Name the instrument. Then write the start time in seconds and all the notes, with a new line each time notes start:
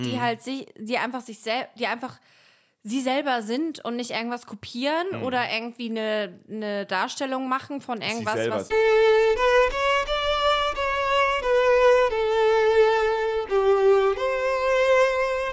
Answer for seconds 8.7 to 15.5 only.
violin
8.70 A4
9.35 B4
9.71 C#5
10.06 D5
10.75 C#5
11.42 B4
12.10 A4
13.49 G4
14.16 C5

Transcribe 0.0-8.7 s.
die halt sich, die einfach sich selbst, die einfach sie selber sind und nicht irgendwas kopieren oder irgendwie eine, eine Darstellung machen von Mhm. Sie irgendwas, selber was.